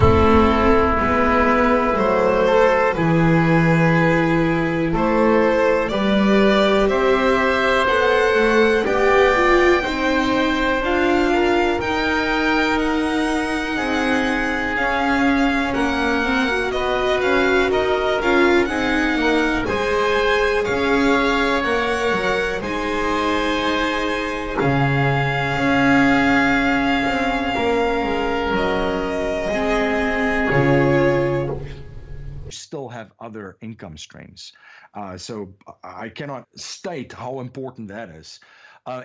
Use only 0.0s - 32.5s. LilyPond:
<<
  \new Staff \with { instrumentName = "violin" } { \time 4/4 \tempo 4 = 61 a'4 b'4 c''4 b'4~ | b'4 c''4 d''4 e''4 | fis''4 g''2 f''4 | g''4 fis''2 f''4 |
fis''4 dis''8 f''8 dis''8 f''8 fis''4 | gis''4 f''4 fis''4 gis''4~ | gis''4 f''2.~ | f''4 dis''2 cis''4 | }
  \new Staff \with { instrumentName = "oboe" } { \time 4/4 e'2~ e'8 a'8 gis'4~ | gis'4 a'4 b'4 c''4~ | c''4 d''4 c''4. ais'8~ | ais'2 gis'2 |
ais'4 b'4 ais'4 gis'8 ais'8 | c''4 cis''2 c''4~ | c''4 gis'2. | ais'2 gis'2 | }
  \new Staff \with { instrumentName = "viola" } { \time 4/4 c'4 b4 a4 e'4~ | e'2 g'2 | a'4 g'8 f'8 dis'4 f'4 | dis'2. cis'4~ |
cis'8 c'16 fis'4.~ fis'16 f'8 dis'4 | gis'2 ais'4 dis'4~ | dis'4 cis'2.~ | cis'2 c'4 f'4 | }
  \new Staff \with { instrumentName = "double bass" } { \time 4/4 a4 gis4 fis4 e4~ | e4 a4 g4 c'4 | b8 a8 b4 c'4 d'4 | dis'2 c'4 cis'4 |
ais4 b8 cis'8 dis'8 cis'8 c'8 ais8 | gis4 cis'4 ais8 fis8 gis4~ | gis4 cis4 cis'4. c'8 | ais8 gis8 fis4 gis4 cis4 | }
>>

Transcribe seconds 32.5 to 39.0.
still have other income streams. Uh, so I cannot state how important that is. Uh,